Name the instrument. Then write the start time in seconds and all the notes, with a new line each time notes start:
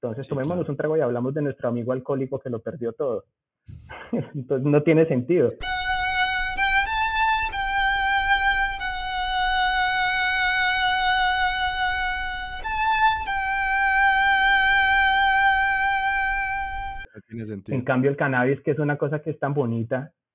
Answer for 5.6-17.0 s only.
violin
5.62 F#5
6.56 G5
6.86 A5
7.51 G5
8.79 F#5
12.63 A5
13.25 G5